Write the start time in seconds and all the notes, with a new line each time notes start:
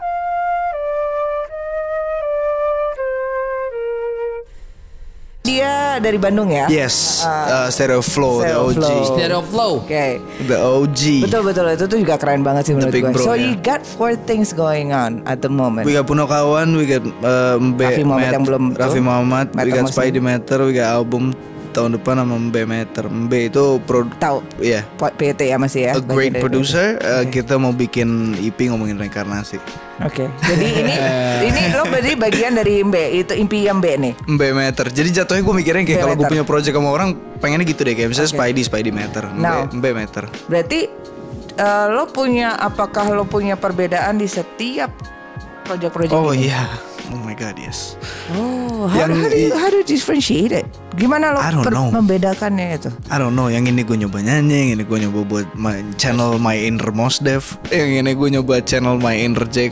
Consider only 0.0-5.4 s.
0.00 F5
0.72 D5
1.49 D#5
2.21 D5
2.96 C5
3.70 A#4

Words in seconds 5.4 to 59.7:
dia dari Bandung ya? Yes, Ah. uh, Stereo Flow, Stereo the OG. Flow. Stereo Flow. Oke. The OG. Betul betul itu tuh juga keren banget sih menurut gue. So ya. you got four things going on at the moment. We got Puno Kawan, we got uh, Mbe Raffi Muhammad yang belum. Raffi Muhammad, we Meter got Muslim. Spidey Matter, we got album tahun depan sama Mbe Meter. Mbe itu pro Tahu. Iya. Po- PT ya masih ya. A great dari producer, PT. uh, kita mau bikin EP ngomongin reinkarnasi. Oke. Jadi ini ini lo berarti bagian dari Mbe itu impi yang Mbe nih. Mbe Meter. Jadi jatuhnya gue mikirin kayak kalau gue Meter. punya project sama orang pengennya gitu deh kayak misalnya Oke. Spidey, Spidey Meter. Mbe, Mbe Meter. Berarti eh, lo punya apakah lo punya perbedaan di setiap project-project Oh ini? iya. Oh my god, yes. Oh, how, Yang how do you, how do you differentiate it? Gimana lo I don't per- know. membedakannya itu? I don't know, yang ini gue nyoba nyanyi, yang ini gue nyoba buat my channel My Inner Mos Dev, yang ini gue nyoba channel My Inner J.